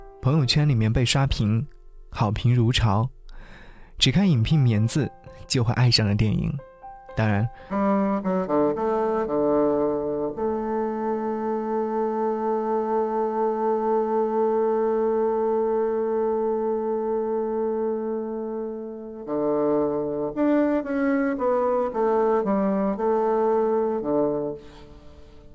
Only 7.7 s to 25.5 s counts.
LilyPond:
\new Staff \with { instrumentName = "bassoon" } { \time 4/4 \tempo 4 = 114 g4 fis8 d8 a4 d4~ | d4 a2.~ | a1~ | a1~ |
a1~ | a2 d2 | d'4 cis'4 b4 a4 | g4 a2 d4 | }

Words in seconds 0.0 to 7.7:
朋友圈里面被刷屏，好评如潮。只看影片名字就会爱上了电影，当然